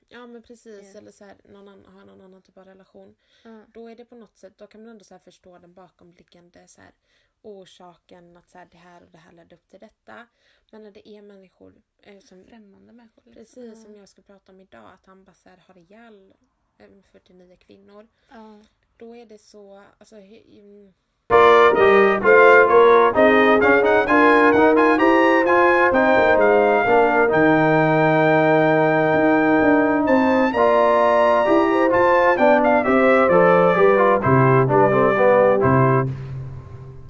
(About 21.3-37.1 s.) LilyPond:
<<
  \new Staff \with { instrumentName = "trumpet" } { \time 4/4 \tempo 4 = 130 d''4 dis''4 f''4 cis''4 | dis''4 f''8 fis''8 gis''4 fis''8 gis''8 | ais''4 gis''4 g''4 f''4~ | f''4 g''2.~ |
g''2. a''4 | ais''2. a''4 | g''8 f''8 e''4 d''2 | c''4 d''2 c''4 | }
  \new Staff \with { instrumentName = "horn" } { \time 4/4 ais'2 c''4 ais'4 | gis'2 ais'2 | c''1 | ais'1~ |
ais'2. c''4 | d''2~ d''8 c''4. | d''4 c''2 b'4 | g'4 b'8 a'8 g'2 | }
  \new Staff \with { instrumentName = "trombone" } { \time 4/4 f'4 g'4 f'2 | dis'4 cis'8 dis'8 f'4 dis'8 f'8 | g'4 f'4 dis'2 | d'4 dis'2.~ |
dis'1 | f'2 g'4 f'4 | d'4 g'4 a'4 g'8 f'8 | e'4 d'8 c'8 b4 e'4 | }
  \new Staff \with { instrumentName = "tuba" } { \time 4/4 ais4 g4 a4 ais4 | c'4 cis'4 d'4 dis'4 | e'4 f'4 c'8 ais8 gis4 | ais4 dis2.~ |
dis4 dis'4 d'4 c'4 | ais2 e'4 f'4 | b4 c'4 f4 g4 | c4 g2 c4 | }
>>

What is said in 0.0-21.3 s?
Ja men precis Ja. eller så här någon annan, har någon annan typ av relation. Då är det på något sätt, då kan man ändå så förstå den bakomliggande så här, orsaken att så här, det här och det här ledde upp till detta. Men när det är människor eh, som Främmande människor. Liksom. Precis som jag ska prata om idag, att han bara så här, har ihjäl eh, 49 kvinnor. Ja. Då är det så, alltså mm,